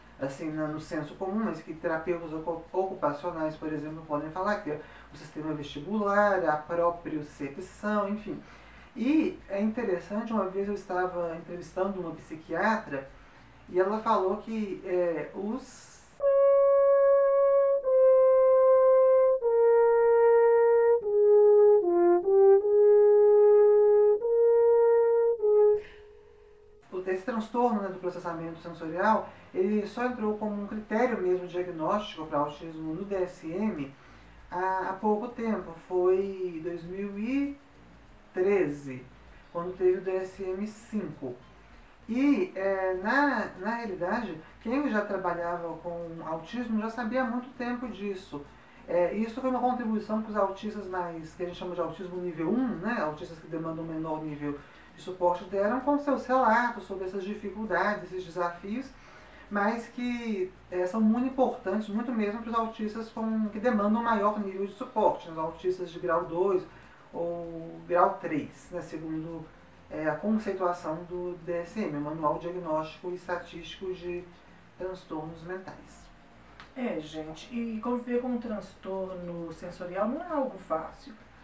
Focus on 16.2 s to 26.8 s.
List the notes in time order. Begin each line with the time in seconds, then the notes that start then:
16.20 C#5
17.83 C5
19.41 A#4
21.01 G#4
21.81 F4
22.23 G4
22.60 G#4
24.20 A#4
25.39 G#4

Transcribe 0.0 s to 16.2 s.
Assim, no senso comum, mas que terapeutas ocu- ocupacionais, por exemplo, podem falar, que é o sistema vestibular, a propriocepção, enfim. E é interessante, uma vez eu estava entrevistando uma psiquiatra e ela falou que é, os,